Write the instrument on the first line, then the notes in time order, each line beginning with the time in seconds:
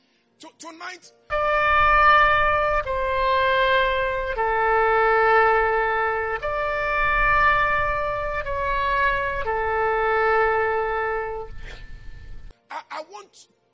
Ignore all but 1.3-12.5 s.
oboe
1.30 D5
2.85 C5
4.36 A4
6.41 D5
8.44 C#5
9.45 A4